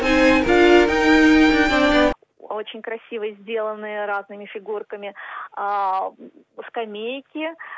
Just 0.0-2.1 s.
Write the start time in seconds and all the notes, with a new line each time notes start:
0.00 C4 D#4 C5 G#5
0.41 D4 F4 A#4
0.47 F5
0.87 D#4 G5
1.52 D4
1.69 C4 D4 D5
1.92 B3